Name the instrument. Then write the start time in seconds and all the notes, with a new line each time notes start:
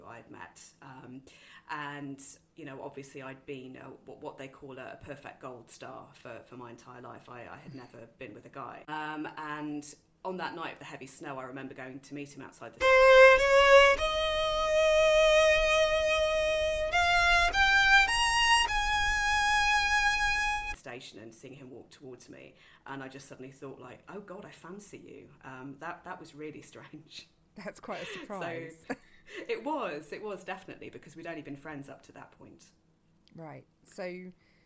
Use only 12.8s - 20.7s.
violin
12.81 C5
13.37 C#5
13.98 D#5
16.91 F5
17.53 G5
18.07 A#5
18.68 G#5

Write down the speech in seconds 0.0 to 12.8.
I had met, um, and you know, obviously I'd been a, what they call a, perfect gold star for, for my entire life. I, I had never been with a guy. Um, and on that night of the heavy snow, I remember going to meet him outside the